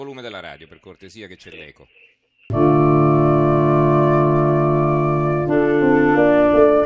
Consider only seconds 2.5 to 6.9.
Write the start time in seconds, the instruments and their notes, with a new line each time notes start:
2.50 tuba D3, clarinet A3, saxophone F4, flute D5
5.46 clarinet D4, tuba D4, flute A4
5.80 tuba C4
6.14 tuba A#3, flute D5
6.53 tuba A3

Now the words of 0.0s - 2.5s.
volume della radio per cortesia che c'è l'eco.